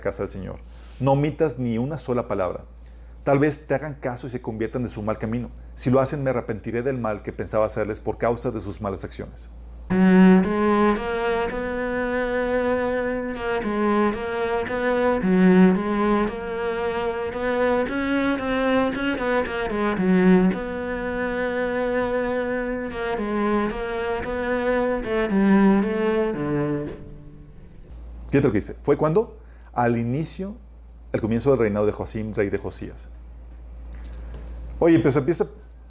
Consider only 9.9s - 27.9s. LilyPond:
\new Staff \with { instrumentName = "cello" } { \time 4/4 \tempo 4 = 113 fis4 gis4 ais4 b4~ | b2~ b8 ais8 gis4 | ais4 b4 fis4 gis4 | ais2 b4 cis'4 |
c'4 cis'8 b8 ais8 gis8 fis4 | b1~ | b8 ais8 gis4 ais4 b4~ | b8 a8 g4 a4 d4 | }